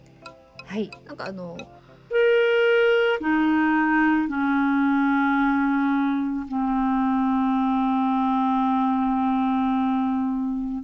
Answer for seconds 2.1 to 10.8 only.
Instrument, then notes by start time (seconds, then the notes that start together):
clarinet
2.10 A#4
3.20 D#4
4.28 C#4
6.47 C4